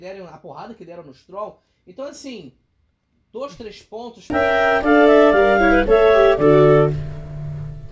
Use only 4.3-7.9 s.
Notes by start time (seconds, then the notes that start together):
4.30 C#4 A#4 E5 G5
4.82 D4 A4 D5 F5
5.07 E5
5.31 G3 A#4 F5
5.59 E4 C#5
5.72 B4
5.86 A3 A4 C#5 E5
6.13 G4
6.36 D3 F#4 A4 D5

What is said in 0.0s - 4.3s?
deram, a porrada que deram no Stroll. Então, assim, dois, três pontos